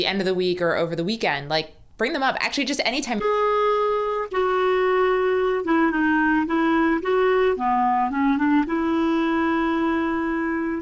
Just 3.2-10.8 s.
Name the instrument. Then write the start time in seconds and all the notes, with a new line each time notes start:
clarinet
3.20 G#4
4.31 F#4
5.64 E4
5.91 D#4
6.46 E4
7.02 F#4
7.56 B3
8.10 C#4
8.37 D4
8.66 E4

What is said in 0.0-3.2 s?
the end of the week or over the weekend, like bring them up. Actually just anytime